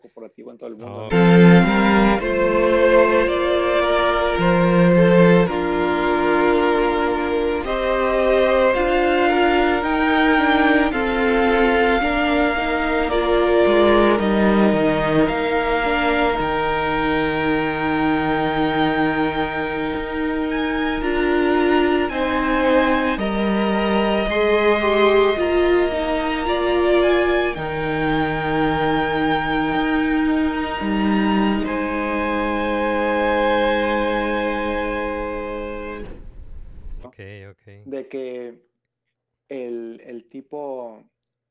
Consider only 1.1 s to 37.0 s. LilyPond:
<<
  \new Staff \with { instrumentName = "violin" } { \time 4/4 \tempo 4 = 55 f''4 c''4 d''4 c''4 | ais'2 dis''4 f''4 | g''4 f''2 d''4 | dis''4 f''4 g''2~ |
g''4.~ g''16 gis''8 ais''4 gis''8.~ | gis''16 ais''4 c'''4 ais''4. gis''16~ | gis''16 g''2~ g''8. ais''4 | gis''1 | }
  \new Staff \with { instrumentName = "violin" } { \time 4/4 a'8 ais'8 c''4. ais'4 a'8 | f'2 c''4. ais'8~ | ais'4 a'4 ais'2~ | ais'1~ |
ais'2.~ ais'16 c''8.~ | c''16 dis''2. d''8.~ | d''16 ais'2.~ ais'8. | c''1 | }
  \new Staff \with { instrumentName = "viola" } { \time 4/4 c'4 f'2. | d'2 g'4 f'4 | dis'8 d'8 c'4 d'8 dis'8 f'4 | dis'4. d'8 dis'2~ |
dis'2~ dis'16 f'4 dis'8.~ | dis'16 ais'4 gis'8 g'8 f'8 dis'8 f'8.~ | f'16 dis'2.~ dis'8.~ | dis'1 | }
  \new Staff \with { instrumentName = "cello" } { \time 4/4 f8 g8 a4 ais4 f4 | ais2 c'4 d'4 | dis'4 f'4 ais4. gis8 | g8 dis8 ais4 dis2~ |
dis4~ dis16 dis'4 d'4 c'8.~ | c'16 g4 gis4 ais4.~ ais16~ | ais16 dis2 dis'4 g8. | gis1 | }
>>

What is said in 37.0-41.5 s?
ok, ok. De que el, el tipo,